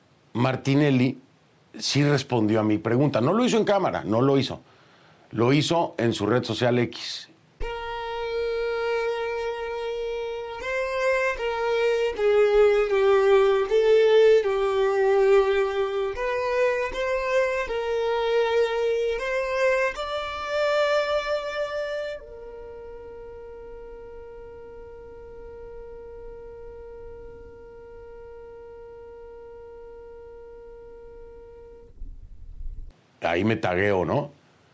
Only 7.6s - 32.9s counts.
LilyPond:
\new Staff \with { instrumentName = "violin" } { \time 4/4 \tempo 4 = 79 ais'1 | c''4 ais'4 gis'4 g'4 | a'4 g'2~ g'16 b'8.~ | b'16 c''4 ais'2 c''8.~ |
c''16 d''2. ais'8.~ | ais'1~ | ais'1~ | ais'1 | }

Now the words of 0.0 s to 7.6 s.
Martinelli sí respondió a mi pregunta. No lo hizo en cámara, no lo hizo. Lo hizo en su red social X.